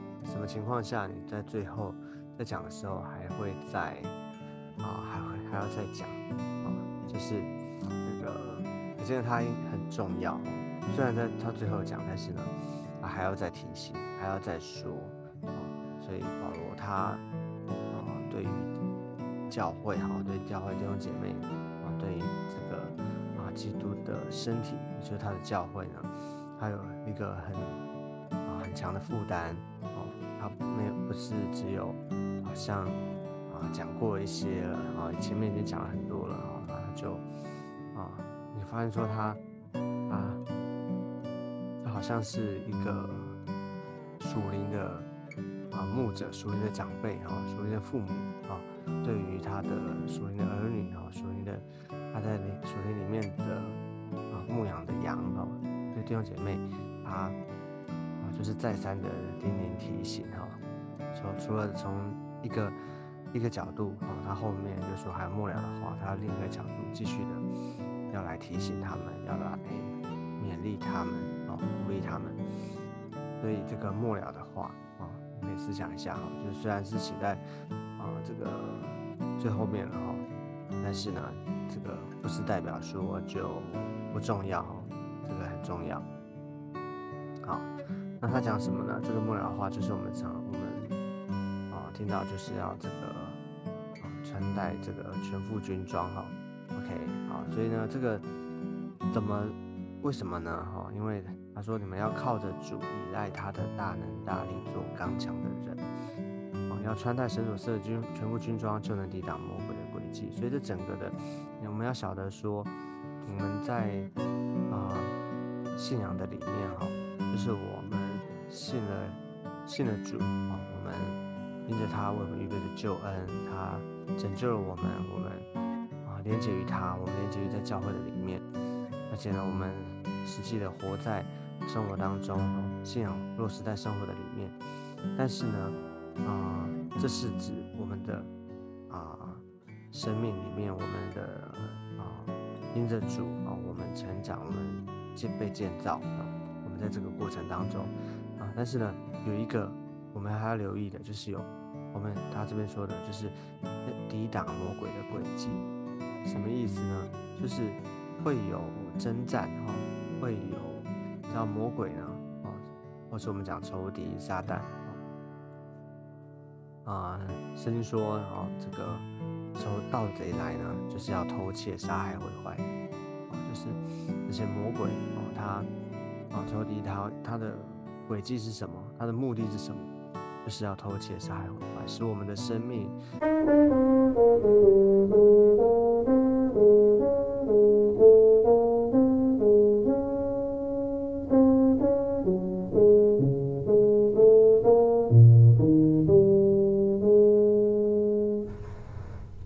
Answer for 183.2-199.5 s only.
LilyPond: \new Staff \with { instrumentName = "tuba" } { \time 4/4 \tempo 4 = 126 dis'8 d'8 c'4 ais8 gis8 g4 | gis4 ais4 c'4 gis4 | cis'4 gis4 a4 ais4 | c'4 gis4 cis'2~ |
cis'4 c'4 cis'4 fis4 | gis4 cis4 gis4 a4 | ais4 ais,4 dis4 g4~ | g4 gis2. | }